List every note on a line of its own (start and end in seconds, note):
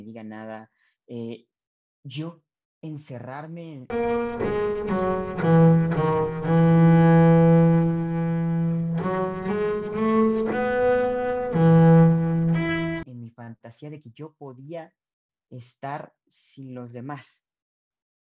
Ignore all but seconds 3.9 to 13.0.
3.90 4.41 A#3
4.43 4.88 G#3
4.88 5.39 F#3
5.42 5.93 E3
5.95 6.45 D#3
6.45 8.99 E3
9.00 9.48 F#3
9.48 9.96 G#3
9.96 10.47 A3
10.52 11.53 B3
11.53 12.54 E3
12.54 13.03 E4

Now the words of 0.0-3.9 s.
diga nada. Eh, yo encerrarme